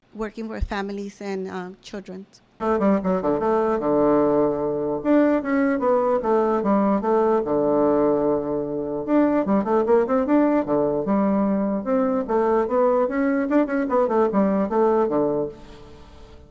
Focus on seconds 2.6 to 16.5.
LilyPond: \new Staff \with { instrumentName = "bassoon" } { \time 4/4 \tempo 4 = 149 a8 g8 fis8 d8 a4 d4~ | d2 d'4 cis'4 | b4 a4 g4 a4 | d1 |
d'4 g8 a8 ais8 c'8 d'4 | d4 g2 c'4 | a4 b4 cis'4 d'8 cis'8 | b8 a8 g4 a4 d4 | }